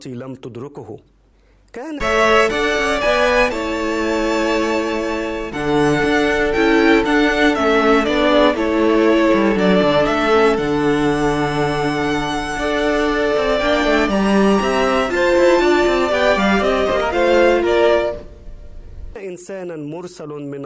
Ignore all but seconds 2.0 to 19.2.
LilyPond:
<<
  \new Staff \with { instrumentName = "violin" } { \time 4/4 \tempo 4 = 119 e''4 fis''4 gis''4 a''4~ | a''2. fis''4~ | fis''4 g''4 fis''4 e''4 | d''4 cis''2 d''4 |
e''4 fis''2.~ | fis''2. g''4 | ais''2 a''2 | g''8 f''8 dis''4 f''4 d''4 | }
  \new Staff \with { instrumentName = "violin" } { \time 4/4 cis''4 d''2 cis''4~ | cis''2. a'4~ | a'1~ | a'8 gis'8 a'2.~ |
a'1~ | a'4 d''2.~ | d''4 e''4 c''4 d''4~ | d''4. c''16 ais'16 c''4 ais'4 | }
  \new Staff \with { instrumentName = "viola" } { \time 4/4 a'2 b'4 e'4~ | e'2. d'4~ | d'4 e'4 d'4 cis'4 | d'4 e'2 d'4~ |
d'8 cis'8 d'2.~ | d'4 a'2 d'4 | g'2 f'2 | g'2 f'2 | }
  \new Staff \with { instrumentName = "cello" } { \time 4/4 a4 d'8 cis'8 b4 a4~ | a2. d4 | d'4 cis'4 d'4 a4 | b4 a4. g8 fis8 d8 |
a4 d2.~ | d4 d'4. c'8 ais8 a8 | g4 c'4 f'8 e'8 d'8 c'8 | b8 g8 c'8 ais8 a4 ais4 | }
>>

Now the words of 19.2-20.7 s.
إنسانا مرسل من